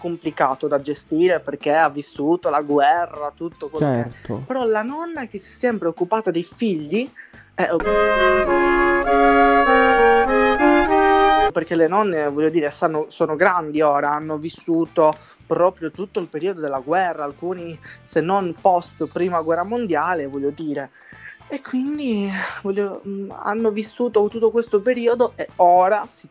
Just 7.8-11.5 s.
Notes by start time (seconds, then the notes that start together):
7.80 G#3 G#4 C5 D#5
8.15 F#4
8.43 C#3 F4 G#4 C#5
9.03 C#4 G#4 C#5 F5
9.64 C4 A#4 G5
9.96 A#3
10.24 C4 G#4 D#5 G#5
10.58 D4 F4 F5
10.84 D#4 G4 D#5 G5
11.36 G#4